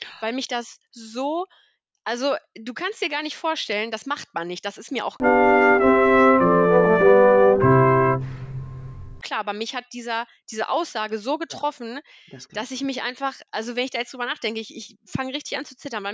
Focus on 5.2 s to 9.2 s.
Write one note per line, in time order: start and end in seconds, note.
5.20 5.80 B3
5.20 5.79 D4
5.20 6.40 G4
5.20 5.79 F5
5.79 6.68 C4
5.79 6.39 C4
5.79 6.39 E5
6.39 6.98 F3
6.39 7.01 A4
6.39 7.58 D5
6.68 6.83 B3
6.85 7.00 A3
6.98 7.58 G3
6.98 7.60 B3
6.98 8.21 G4
7.60 8.21 C3
7.60 8.20 E4
7.60 8.19 C5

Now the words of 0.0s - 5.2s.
weil mich das so, also du kannst dir gar nicht vorstellen, das macht man nicht, das ist mir auch